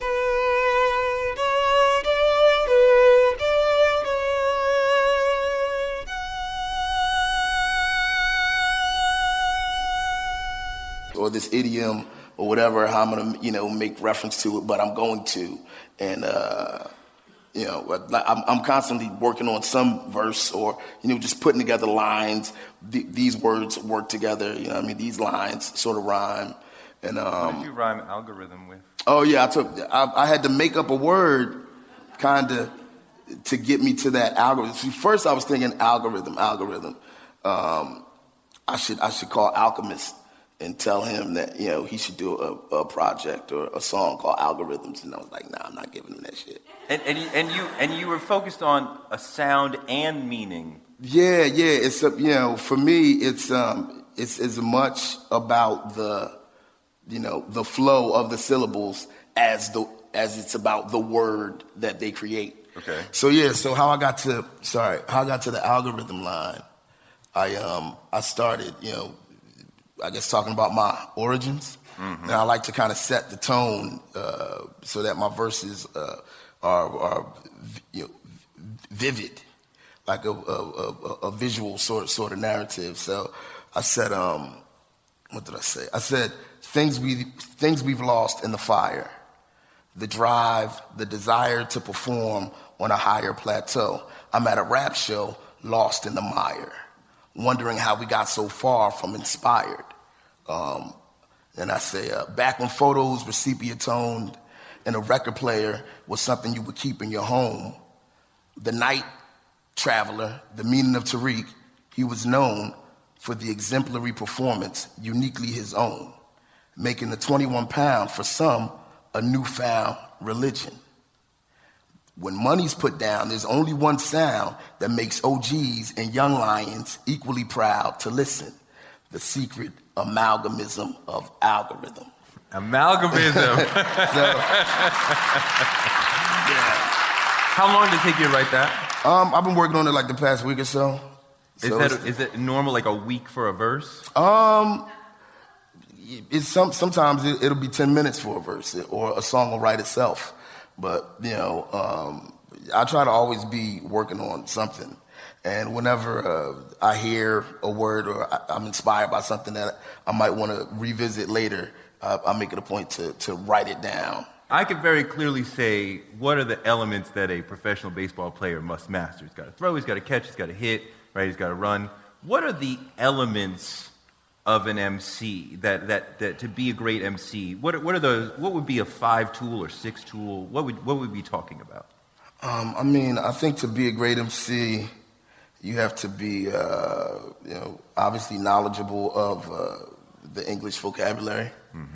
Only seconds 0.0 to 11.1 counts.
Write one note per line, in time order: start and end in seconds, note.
0.00 1.35 B4
1.36 2.03 C#5
2.03 2.67 D5
2.67 3.34 B4
3.39 4.04 D5
4.04 6.06 C#5
6.06 11.11 F#5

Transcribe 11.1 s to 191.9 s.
or this idiom or whatever. How I'm going to, you know, make reference to it, but I'm going to. And uh, you know, I'm, I'm constantly working on some verse or you know just putting together lines. Th- these words work together. You know, I mean, these lines sort of rhyme. And what um, did you rhyme algorithm with? Oh yeah, I took. I, I had to make up a word, kind of, to get me to that algorithm. See, first I was thinking algorithm, algorithm. Um, I should I should call Alchemist and tell him that you know he should do a, a project or a song called Algorithms. And I was like, Nah, I'm not giving him that shit. And, and, you, and you and you were focused on a sound and meaning. Yeah, yeah. It's a, you know for me it's um it's as much about the you know the flow of the syllables as the as it's about the word that they create. Okay. So yeah, so how I got to sorry, how I got to the algorithm line, I um I started, you know, I guess talking about my origins. And I like to kind of set the tone uh, so that my verses uh, are, are you know, vivid, like a, a, a, a visual sort of, sort of narrative. So I said, um, what did I say? I said things we things we've lost in the fire, the drive, the desire to perform on a higher plateau. I'm at a rap show, lost in the mire, wondering how we got so far from inspired. Um, and I say, uh, back when photos were sepia toned and a record player was something you would keep in your home, the night traveler, the meaning of Tariq, he was known for the exemplary performance uniquely his own, making the 21 pound for some a newfound religion. When money's put down, there's only one sound that makes OGs and young lions equally proud to listen the secret amalgamism of algorithm. Amalgamism. So, How long did it take you to write that? um, I've been working on it like the past week or so. Is So that is it normal like a week for a verse? Um, it's some sometimes it, it'll be ten minutes for a verse, or a song will write itself. But you know, um, I try to always be working on something. And whenever uh, I hear a word or I, I'm inspired by something that I might want to revisit later, uh, I make it a point to to write it down. I can very clearly say what are the elements that a professional baseball player must master. He's got to throw, he's got to catch, he's got to hit, right? He's got to run. What are the elements of an MC that, that, that to be a great MC? What are, what are those? What would be a five tool or six tool? What would what would we be talking about? Um, I mean, I think to be a great MC, you have to be, uh, you know, obviously knowledgeable of uh, the English vocabulary.